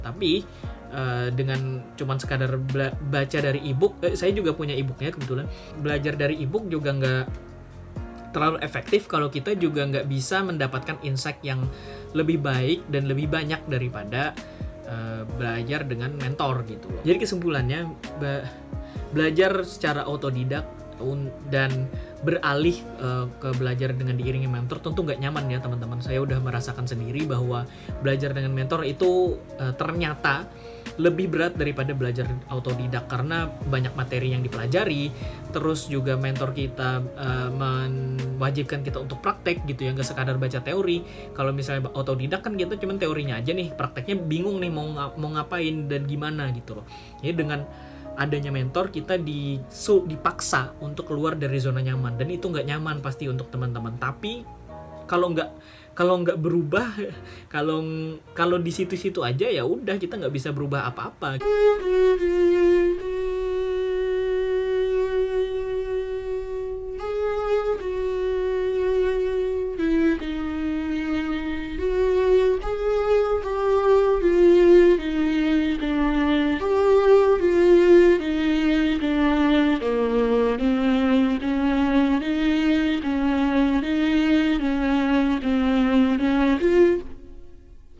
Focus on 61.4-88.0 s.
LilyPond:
\new Staff \with { instrumentName = "viola" } { \time 4/4 \tempo 4 = 75 gis'8 fis'8 f'4 fis'2~ | fis'2. gis'4 | fis'2~ fis'8 e'8 dis'4~ | dis'4 fis'4 gis'4 g'4 |
f'4 dis'4 d'4 g'4 | f'4 dis'4 d'4 ais4 | c'4 cis'4 dis'4 cis'4 | dis'4 cis'4 c'4 cis'8 f'8 | }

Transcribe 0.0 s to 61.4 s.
Tapi uh, dengan cuman sekadar baca dari ebook, eh, saya juga punya ebooknya kebetulan. Belajar dari ebook juga nggak terlalu efektif kalau kita juga nggak bisa mendapatkan insight yang lebih baik dan lebih banyak daripada uh, belajar dengan mentor gitu loh. Jadi kesimpulannya belajar secara otodidak dan beralih uh, ke belajar dengan diiringi mentor tentu nggak nyaman ya teman-teman. Saya udah merasakan sendiri bahwa belajar dengan mentor itu uh, ternyata lebih berat daripada belajar autodidak. Karena banyak materi yang dipelajari terus juga mentor kita uh, mewajibkan kita untuk praktek gitu ya nggak sekadar baca teori. Kalau misalnya autodidak kan kita cuma teorinya aja nih prakteknya bingung nih mau mau ngapain dan gimana gitu loh. Jadi dengan adanya mentor kita di su, dipaksa untuk keluar dari zona nyaman. Dan itu nggak nyaman pasti untuk teman-teman. Tapi kalau nggak kalau nggak berubah kalau kalau di situ-situ aja ya udah kita nggak bisa berubah apa-apa